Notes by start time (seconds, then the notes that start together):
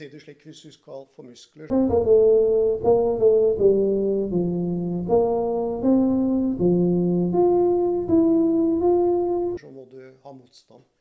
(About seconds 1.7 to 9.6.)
1.70 C4
1.89 A#3
2.04 A3
2.84 A#3
3.19 A3
3.58 G3
4.31 F3
5.08 A#3
5.82 C4
6.59 F3
7.32 F4
8.08 E4
8.80 F4